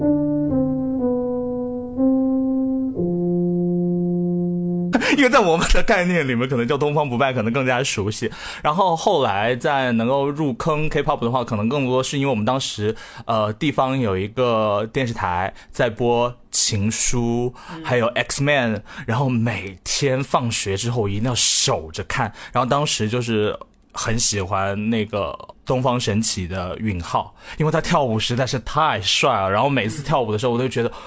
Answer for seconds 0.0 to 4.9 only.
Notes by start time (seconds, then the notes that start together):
0.00 D4
0.50 C4
0.98 B3
1.96 C4
2.97 F3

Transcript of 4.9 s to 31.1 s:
因为在我们的概念里面，可能叫东方不败可能更加熟悉。然后后来在能够入坑 K-pop 的话，可能更多是因为我们当时 呃地方有一个电视台在播情书，还有 X Man，然后每天放学之后一定要守着看。然后当时就是很喜欢那个。东方神起的允浩，因为他跳舞实在是太帅了，然后每次跳舞的时候，我都觉得